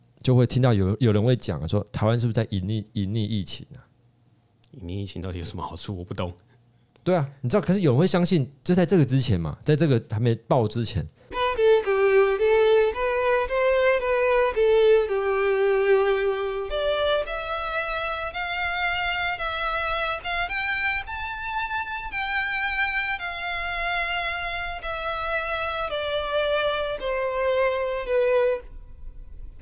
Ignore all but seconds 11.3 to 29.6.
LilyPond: \new Staff \with { instrumentName = "violin" } { \time 4/4 \tempo 4 = 111 b'8 a'8 g'4 a'4 b'4 | c''4 b'4 a'4 g'4~ | g'2 d''4 e''4~ | e''4 f''2 e''4~ |
e''8 f''8 g''4 a''2 | g''2 f''2~ | f''4 e''2 d''4~ | d''4 c''2 b'4 | }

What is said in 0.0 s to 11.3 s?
就会听到有有人会讲说，台湾是不是在隐匿隐匿疫情啊？隐匿疫情到底有什么好处？我不懂。对啊，你知道，可是有人会相信，就在这个之前嘛，在这个还没爆之前，